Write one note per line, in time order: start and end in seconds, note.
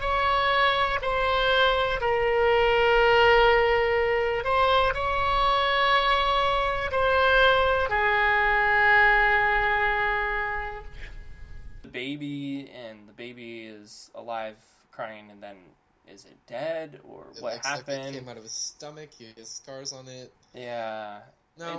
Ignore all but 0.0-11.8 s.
0.00 0.98 C#5
1.01 2.00 C5
2.00 4.44 A#4
4.44 4.93 C5
4.94 6.90 C#5
6.91 7.89 C5
7.89 10.84 G#4